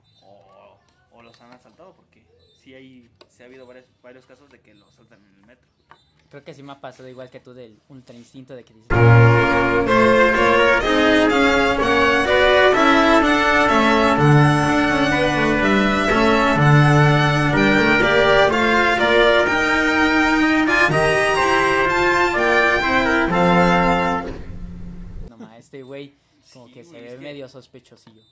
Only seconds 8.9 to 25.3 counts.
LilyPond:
<<
  \new Staff \with { instrumentName = "violin" } { \time 4/4 \tempo 4 = 125 ais'2 c''4 cis''4 | dis''4 f''4 fis''4 d''4 | e''4 fis''4 e''4 fis''4~ | fis''2 e''2 |
fis''2 g''4 d''4 | f''4 d''4 g''2~ | g''8 gis''8 ais''2 a''4 | g''2 f''2 | }
  \new Staff \with { instrumentName = "trumpet" } { \time 4/4 f'2 c''4. ais'8 | gis'2 cis''4 b'4 | a'1~ | a'4 b'2 a'4~ |
a'2 ais'2 | c''4 ais'2. | dis''8 d''8 dis''4 c''2 | d''4 c''8 ais'8 a'2 | }
  \new Staff \with { instrumentName = "cello" } { \time 4/4 cis'2 f'2 | dis'4 cis'2 fis'4 | e'4 d'4 cis'4 d'4~ | d'2. cis'4 |
d'2. g'4 | f'2 dis'2~ | dis'8 f'8 g'2 f'4~ | f'4 e'4 c'2 | }
  \new Staff \with { instrumentName = "double bass" } { \time 4/4 ais,4 ais4 a4 ais4 | c'4 cis'4 ais4 b4 | cis'4 d'4 a4 d4 | d'8 cis'8 b8 a8 g4 a4 |
d2 g8 a8 ais4 | a4 ais4 dis'2~ | dis'4 dis4 e'4 f'4 | ais4 c'4 f2 | }
>>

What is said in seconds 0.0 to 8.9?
O, o los han asaltado? Porque sí, hay, sí ha habido varios, varios casos de que los asaltan en el metro. Creo que sí me ha pasado igual que tú del ultra instinto de que dices,